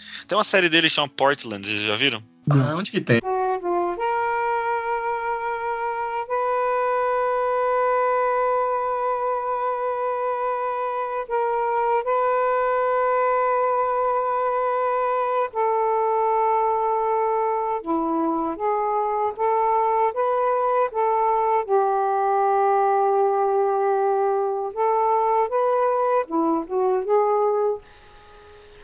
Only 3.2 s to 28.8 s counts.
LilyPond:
\new Staff \with { instrumentName = "saxophone" } { \time 4/4 \tempo 4 = 78 fis'8 f'8 ais'2. | b'1~ | b'2~ b'8 ais'4 b'8~ | b'1 |
a'2. e'4 | gis'4 a'4 b'4 a'4 | g'1 | a'4 b'4 e'8 fis'8 gis'4 | }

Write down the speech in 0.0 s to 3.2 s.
Tem uma série dele que chama Portland, vocês já viram? Ah, onde que tem?